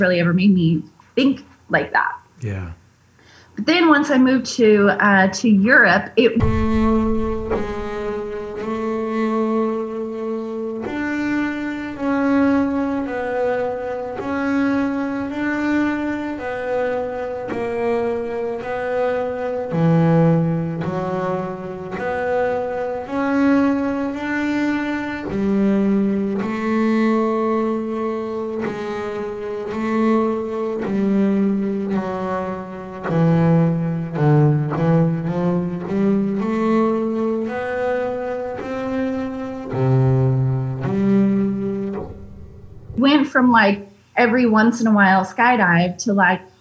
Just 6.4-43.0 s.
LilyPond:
\new Staff \with { instrumentName = "double bass" } { \time 4/4 \tempo 4 = 54 a4 gis4 a2 | d'4 cis'4 b4 cis'4 | d'4 b4 ais4 b4 | e4 fis4 b4 cis'4 |
d'4 g4 a2 | gis4 a4 g4 fis4 | e4 d8 e8 f8 g8 a4 | b4 c'4 c4 g4 | }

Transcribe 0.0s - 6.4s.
really ever made me think like that. Yeah. But then once I moved to uh, to Europe, it